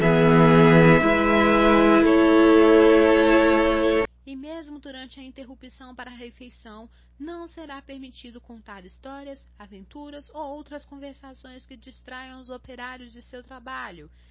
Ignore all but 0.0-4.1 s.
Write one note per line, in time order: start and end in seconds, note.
0.00 1.01 E3
0.00 1.00 B3
0.00 1.02 G#4
0.00 2.04 E5
1.00 2.01 G#3
1.00 4.05 E4
1.00 2.03 B4
2.01 4.05 A3
2.01 4.05 A4
2.01 4.05 C#5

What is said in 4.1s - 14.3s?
e mesmo durante a interrupção para a refeição, não será permitido contar histórias, aventuras ou outras conversações que distraiam os operários de seu trabalho.